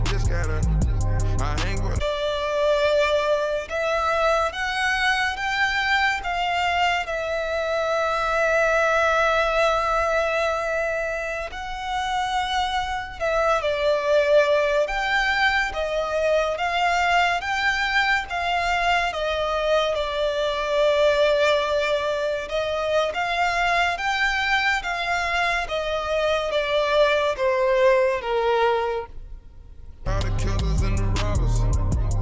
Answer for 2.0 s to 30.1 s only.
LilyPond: \new Staff \with { instrumentName = "violin" } { \time 4/4 \tempo 4 = 71 d''2 e''4 fis''4 | g''4 f''4 e''2~ | e''2.~ e''16 fis''8.~ | fis''4~ fis''16 e''8 d''4. g''8.~ |
g''16 dis''4 f''4 g''4 f''8.~ | f''16 dis''4 d''2~ d''8.~ | d''16 dis''8. f''4 g''4 f''4 | dis''4 d''4 c''4 ais'4 | }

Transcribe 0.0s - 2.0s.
just got out. I hang with